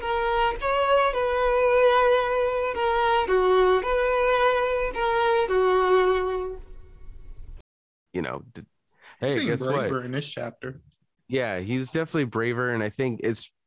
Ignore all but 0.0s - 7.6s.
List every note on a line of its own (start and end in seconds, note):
0.00 0.55 A#4
0.61 1.13 C#5
1.13 2.74 B4
2.74 3.28 A#4
3.28 3.82 F#4
3.82 4.91 B4
4.94 5.48 A#4
5.48 6.57 F#4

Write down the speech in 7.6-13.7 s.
you know, d- hey, seemed guess what? in this chapter. Yeah, he's definitely braver, and I think it's.